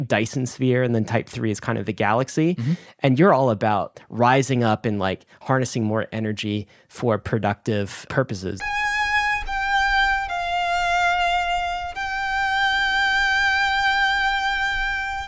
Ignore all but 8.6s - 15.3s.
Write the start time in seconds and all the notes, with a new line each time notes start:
8.60 G#5
9.46 G5
10.28 F5
11.94 G5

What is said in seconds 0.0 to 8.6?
Dyson sphere. And then type three is kind of the galaxy. Mm-hmm. And you're all about rising up and like harnessing more energy for productive purposes.